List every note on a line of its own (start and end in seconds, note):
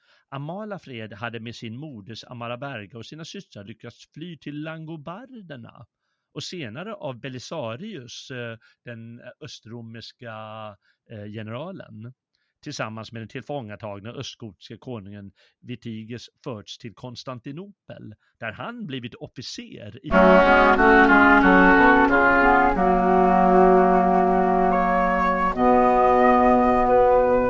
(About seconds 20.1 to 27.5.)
20.10 20.44 F#3
20.10 20.42 A3
20.10 20.77 C#4
20.10 21.08 F#4
20.44 20.76 G#3
20.44 20.78 B3
20.76 21.09 A3
20.76 22.41 C#4
20.76 21.07 F#4
21.07 21.42 G#3
21.07 21.40 F4
21.07 21.41 G#4
21.42 21.75 F#3
21.42 22.08 F#4
21.42 22.09 A4
21.75 22.07 B2
22.07 22.73 C#3
22.07 22.75 F4
22.07 22.76 G#4
22.41 22.74 B3
22.74 25.55 F#3
22.74 25.53 A#3
22.74 27.50 F#4
22.74 24.71 F#4
24.71 25.53 C#5
25.53 27.50 B2
25.53 27.50 B3
25.53 26.87 D#5
26.88 27.50 B4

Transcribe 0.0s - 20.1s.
Amalafred hade med sin moders Amalaberga och sina systrar lyckats fly till Langobarderna och senare av Belisarius, eh, den östromerska eh, generalen tillsammans med den tillfångatagna östgotiska konungen Vitiges förts till Konstantinopel, där han blivit officer i